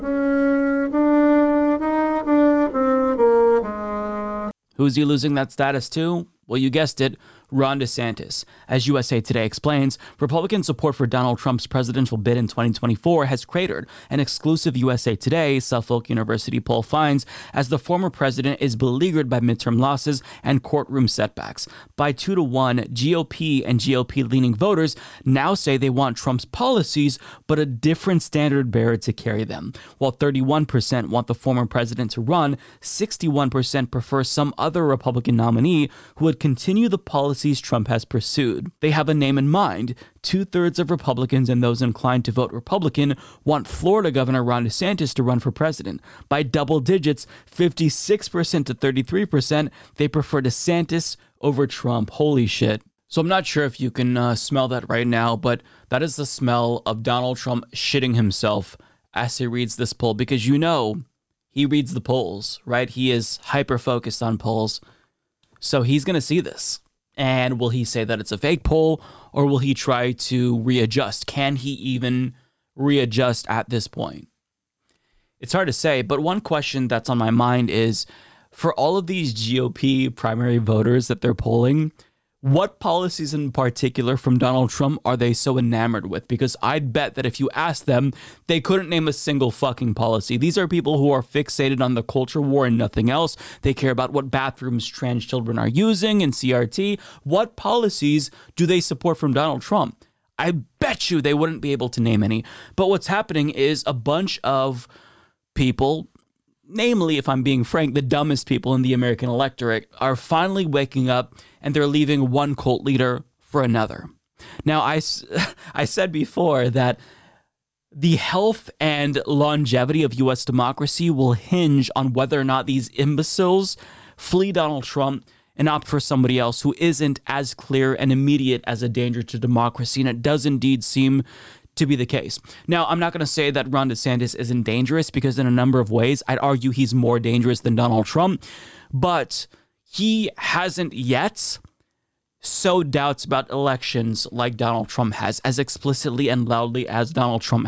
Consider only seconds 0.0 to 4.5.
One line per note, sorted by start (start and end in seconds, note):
0.00 0.90 C#4
0.91 1.79 D4
1.79 2.24 D#4
2.24 2.69 D4
2.72 3.16 C4
3.16 3.61 A#3
3.61 4.51 G#3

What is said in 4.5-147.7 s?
Who's he losing that status to? Well, you guessed it, Ron DeSantis. As USA Today explains, Republican support for Donald Trump's presidential bid in 2024 has cratered. An exclusive USA Today Suffolk University poll finds as the former president is beleaguered by midterm losses and courtroom setbacks. By 2 to 1, GOP and GOP leaning voters now say they want Trump's policies, but a different standard bearer to carry them. While 31% want the former president to run, 61% prefer some other Republican nominee who would continue the policies Trump has pursued. They have a name in mind. Two thirds of Republicans and those inclined to vote Republican want Florida Governor Ron DeSantis to run for president. By double digits, 56% to 33%, they prefer DeSantis over Trump. Holy shit. So I'm not sure if you can uh, smell that right now, but that is the smell of Donald Trump shitting himself as he reads this poll because you know he reads the polls, right? He is hyper focused on polls. So he's going to see this. And will he say that it's a fake poll or will he try to readjust? Can he even readjust at this point? It's hard to say, but one question that's on my mind is for all of these GOP primary voters that they're polling, what policies in particular from Donald Trump are they so enamored with? Because I'd bet that if you asked them, they couldn't name a single fucking policy. These are people who are fixated on the culture war and nothing else. They care about what bathrooms trans children are using and CRT. What policies do they support from Donald Trump? I bet you they wouldn't be able to name any. But what's happening is a bunch of people namely, if I'm being frank, the dumbest people in the American electorate are finally waking up and they're leaving one cult leader for another. Now, I, I said before that the health and longevity of US democracy will hinge on whether or not these imbeciles flee Donald Trump and opt for somebody else who isn't as clear and immediate as a danger to democracy. And it does indeed seem to be the case. Now, I'm not going to say that Ron DeSantis isn't dangerous because, in a number of ways, I'd argue he's more dangerous than Donald Trump, but he hasn't yet sowed doubts about elections like Donald Trump has, as explicitly and loudly as Donald Trump